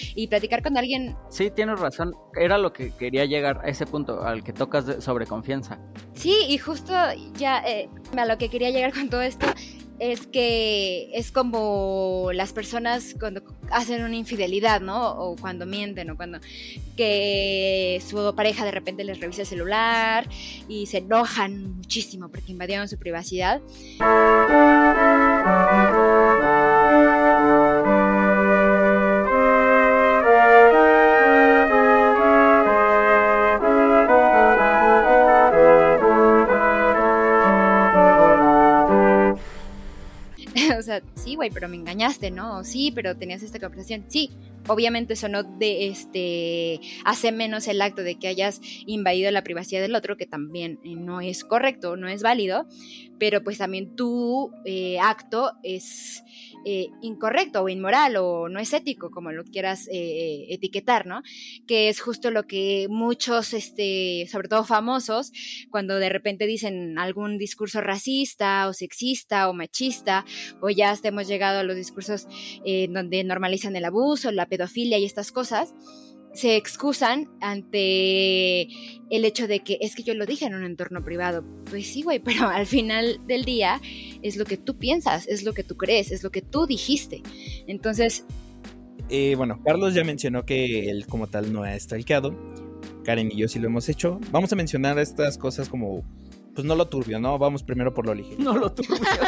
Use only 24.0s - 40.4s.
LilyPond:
<<
  \new Staff \with { instrumentName = "flute" } { \time 4/4 \tempo 4 = 125 cis''4 fis''4 e''4 d''4 | cis''4 fis''2. | d''2. dis''4~ | dis''4 f''4 g''2 |
gis''4 e''4 dis''2 | e''4 fis''4 gis''4 fis''4 | e''4 cis''4 b'4 cis''4~ | cis''4 d''4 fis''4 b'4 | }
  \new Staff \with { instrumentName = "trumpet" } { \time 4/4 a'2.~ a'8 b'8 | a'1 | b'2. c''4~ | c''4 d''4 dis''2~ |
dis''4 cis''4 c''2 | gis'4 b'2~ b'8 a'8 | gis'4 e'4 b'4 a'4~ | a'2. g'4 | }
  \new Staff \with { instrumentName = "trombone" } { \time 4/4 e'4 d'4 e'4 fis'4 | e'4 d'2.~ | d'4 g'2.~ | g'4 ais'2. |
gis'1 | e'4 dis'4 e'4 dis'4 | b4 a4 e'2~ | e'4 d'2. | }
  \new Staff \with { instrumentName = "bassoon" } { \time 4/4 a4 d'4 cis'4 fis8 g8 | a4 d4 d'4 d4 | g2. c'4~ | c'4 ais4 dis'4 cis'4 |
c'4 cis'4 gis2 | cis'4 b8 a8 gis8 a8 b4 | e4 a4 gis4 a4 | g4 fis8 e8 d4 g4 | }
>>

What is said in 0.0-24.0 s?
Y platicar con alguien... Sí, tienes razón. Era lo que quería llegar a ese punto, al que tocas sobre confianza. Sí, y justo ya eh, a lo que quería llegar con todo esto es que es como las personas cuando hacen una infidelidad, ¿no? O cuando mienten, o cuando que su pareja de repente les revisa el celular y se enojan muchísimo porque invadieron su privacidad.